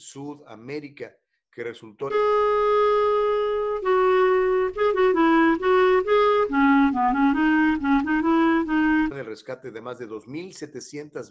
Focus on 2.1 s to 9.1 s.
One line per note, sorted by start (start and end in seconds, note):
2.10 3.82 G#4
3.82 4.70 F#4
4.75 4.94 G#4
4.94 5.13 F#4
5.13 5.57 E4
5.59 6.02 F#4
6.03 6.47 G#4
6.49 6.92 C#4
6.92 7.12 B3
7.12 7.33 C#4
7.33 7.77 D#4
7.80 8.02 C#4
8.03 8.21 D#4
8.21 8.64 E4
8.64 9.08 D#4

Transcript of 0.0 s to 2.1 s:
Sudamérica, que resultó